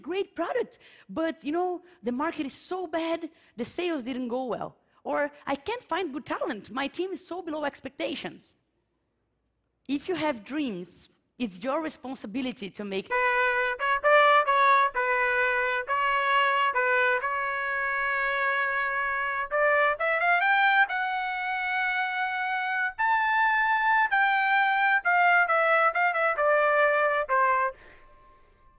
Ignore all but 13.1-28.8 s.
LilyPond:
\new Staff \with { instrumentName = "trumpet" } { \time 4/4 \tempo 4 = 131 b'4. cis''8 d''4 cis''4 | b'2 cis''2 | b'4 cis''2.~ | cis''2 d''4 e''8 f''8 |
g''4 fis''2.~ | fis''4. a''2~ a''8 | g''2 f''4 e''4 | f''8 e''8 d''2 c''4 | }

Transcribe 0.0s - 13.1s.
great product, but you know, the market is so bad, the sales didn't go well. Or I can't find good talent, my team is so below expectations. If you have dreams, it's your responsibility to make